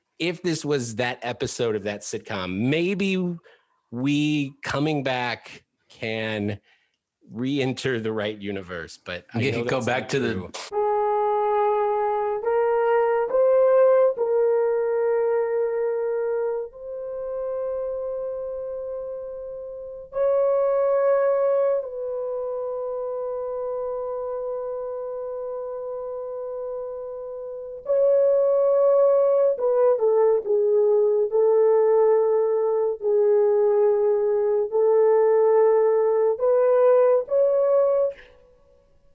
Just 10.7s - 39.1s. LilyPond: \new Staff \with { instrumentName = "horn" } { \time 4/4 \tempo 4 = 70 gis'2 ais'4 c''4 | ais'2. c''4~ | c''2. cis''4~ | cis''4 b'2.~ |
b'1 | cis''2 b'8 a'8 gis'4 | a'2 gis'2 | a'2 b'4 cis''4 | }